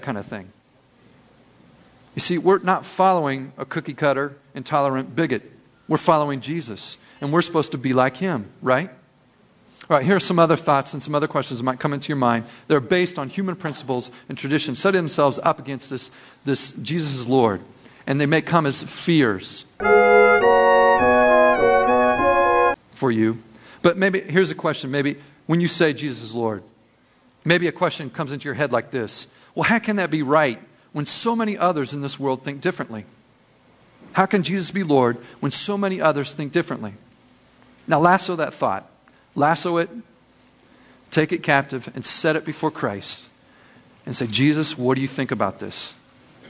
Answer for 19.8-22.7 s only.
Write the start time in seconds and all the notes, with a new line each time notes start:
19.80 G#3 G#4 B4 F5
20.39 A#3 F#4 C#5 A#5
20.98 B3 D#5 G#5
21.28 F4
21.55 A#3 F#4 C#5 F#5
21.85 B3 D#5 G#5
22.17 C#4 F4 C#5
22.43 B4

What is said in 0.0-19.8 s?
kind of thing. You see, we're not following a cookie cutter, intolerant bigot. We're following Jesus, and we're supposed to be like him, right? All right, here are some other thoughts and some other questions that might come into your mind. They're based on human principles and traditions, setting themselves up against this, this Jesus is Lord. And they may come as fears